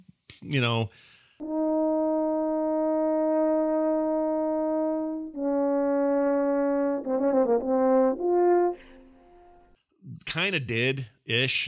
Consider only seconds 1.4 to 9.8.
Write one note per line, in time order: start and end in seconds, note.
1.40 5.33 D#4
5.33 7.03 C#4
7.04 7.18 C4
7.18 7.32 C#4
7.32 7.45 C4
7.45 7.59 A#3
7.60 8.17 C4
8.18 8.75 F4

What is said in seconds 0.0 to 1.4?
you know,